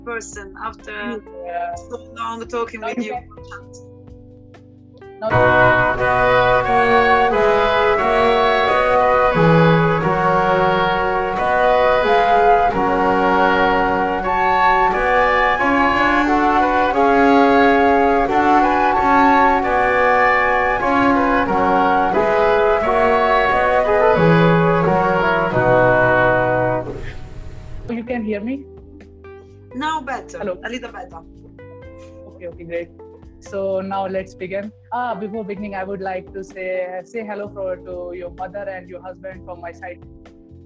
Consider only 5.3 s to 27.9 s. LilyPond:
<<
  \new Staff \with { instrumentName = "flute" } { \time 4/4 \tempo 4 = 89 b'4 dis''4 fis''4 e''4~ | e''4 dis''4 cis''2~ | cis''4 dis''4 f''4 fis''4~ | fis''4~ fis''16 a''4 gis''4.~ gis''16~ |
gis''16 fis''4 f''2 fis''8 gis''16~ | gis''16 a''4 gis''2~ gis''8. | fis''4 e''2 dis''4 | cis''2 b'2 | }
  \new Staff \with { instrumentName = "oboe" } { \time 4/4 fis'4 b'4 cis''4 b'4 | cis''4. b'4. ais'4~ | ais'4 b'2 ais'4~ | ais'4~ ais'16 cis''4 d''4 cis''8.~ |
cis''16 a'8 b'8 cis''2 a'8 b'16~ | b'16 cis''4 d''4.~ d''16 cis''8 b'8 | ais'4 b'4 cis''4. b'8~ | b'4 ais'4 fis'2 | }
  \new Staff \with { instrumentName = "trombone" } { \time 4/4 dis'4 fis'2 gis'4 | fis'2 gis'4 fis'4~ | fis'2 gis'4 cis'4~ | cis'4~ cis'16 fis'2 f'8.~ |
f'16 fis'4 gis'2 fis'8.~ | fis'2. f'4 | cis'4 gis'4 fis'4. gis'16 a'16 | gis'4 fis'8 e'8 dis'2 | }
  \new Staff \with { instrumentName = "double bass" } { \time 4/4 b,4 b4 ais4 gis4 | ais4 b4 e4 fis4~ | fis4 b4 gis4 fis4~ | fis2~ fis16 b4 cis'8 d'16~ |
d'4~ d'16 cis'2 d'8.~ | d'16 cis'4 b4.~ b16 cis'4 | fis4 gis4 ais4 b4 | e4 fis4 b,2 | }
>>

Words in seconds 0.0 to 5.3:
in person after uh, so long talking now with you you. now